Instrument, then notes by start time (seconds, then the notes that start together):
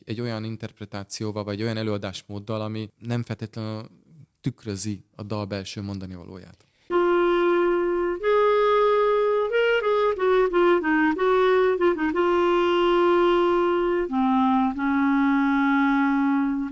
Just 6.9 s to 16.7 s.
clarinet
6.90 F4
8.20 G#4
9.50 A#4
9.81 G#4
10.16 F#4
10.50 F4
10.80 D#4
11.15 F#4
11.78 F4
11.95 D#4
12.13 F4
14.09 C4
14.74 C#4